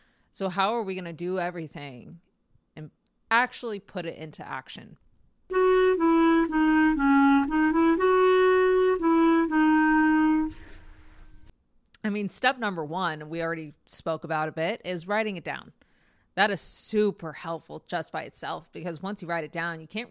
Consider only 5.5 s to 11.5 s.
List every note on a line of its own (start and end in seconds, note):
5.50 5.96 F#4
5.96 6.46 E4
6.48 6.95 D#4
6.95 7.45 C#4
7.48 7.72 D#4
7.72 7.97 E4
7.97 8.97 F#4
8.99 9.48 E4
9.48 10.48 D#4